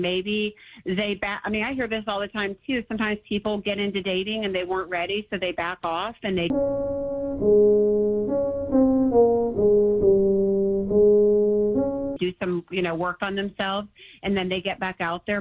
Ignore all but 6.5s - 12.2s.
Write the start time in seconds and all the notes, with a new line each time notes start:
6.50 C#4
7.40 G#3
8.27 C#4
8.71 C4
9.11 A#3
9.56 G#3
10.00 G3
10.89 G#3
11.74 C#4